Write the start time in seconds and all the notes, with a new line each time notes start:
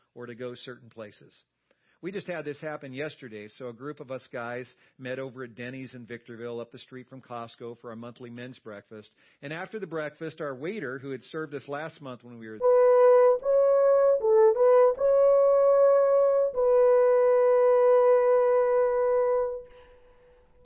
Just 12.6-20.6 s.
12.60 B4
13.41 C#5
14.20 A4
14.55 B4
14.97 C#5
16.53 B4